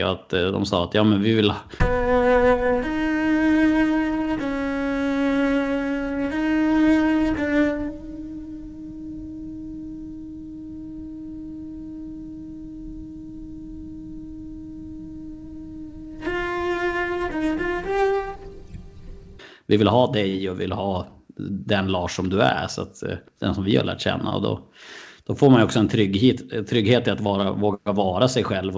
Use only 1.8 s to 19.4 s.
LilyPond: \new Staff \with { instrumentName = "cello" } { \time 4/4 \tempo 4 = 116 b2 dis'2~ | dis'4 cis'2.~ | cis'8. dis'2 d'4 dis'16~ | dis'1~ |
dis'1~ | dis'1~ | dis'1 | f'2 dis'8 f'8 g'4 | }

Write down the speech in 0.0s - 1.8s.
och att eh, de sa att ja, men vi, vill,